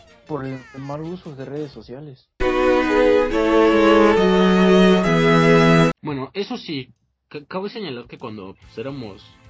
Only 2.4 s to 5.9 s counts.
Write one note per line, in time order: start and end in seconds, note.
2.40 3.30 B3
2.40 3.28 D#4
2.40 2.82 F#4
2.40 3.28 B4
2.87 3.31 G#4
3.30 3.72 A3
3.30 4.16 E4
3.30 5.02 A4
3.30 4.16 C#5
3.72 4.16 G#3
4.16 5.04 F#3
4.16 5.05 F#4
4.16 5.03 D#5
5.02 5.92 E3
5.02 5.92 B3
5.02 5.90 G#4
5.02 5.91 E5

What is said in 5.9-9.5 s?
Bueno, eso sí, ca- cabe señalar que cuando pues, éramos